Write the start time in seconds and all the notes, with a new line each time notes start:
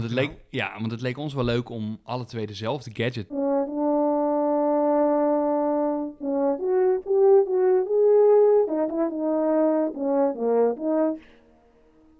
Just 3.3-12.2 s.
3.30 C#4
3.66 D4
6.20 C#4
6.58 F#4
7.05 G4
7.46 F#4
7.85 G#4
8.67 D#4
8.89 E4
9.09 D#4
9.94 C#4
10.34 A#3
10.76 D#4